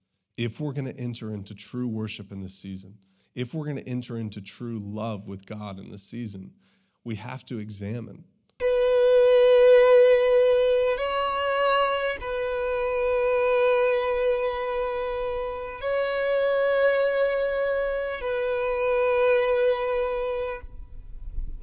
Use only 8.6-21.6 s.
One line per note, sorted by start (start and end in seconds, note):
8.60 10.97 B4
10.97 12.17 C#5
12.21 15.81 B4
15.81 18.20 C#5
18.20 20.60 B4